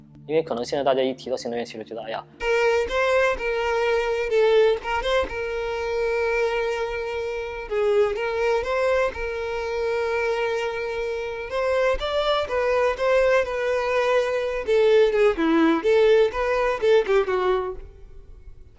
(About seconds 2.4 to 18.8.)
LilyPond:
\new Staff \with { instrumentName = "violin" } { \time 4/4 \tempo 4 = 125 ais'4 c''4 ais'2 | a'4 ais'8 c''8 ais'2~ | ais'2. gis'4 | ais'4 c''4 ais'2~ |
ais'2. c''4 | d''4 b'4 c''4 b'4~ | b'4. a'4 gis'8 e'4 | a'4 b'4 a'8 g'8 fis'4 | }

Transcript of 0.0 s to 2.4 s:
因为可能现在大家一提到新能源汽车，觉得哎呀，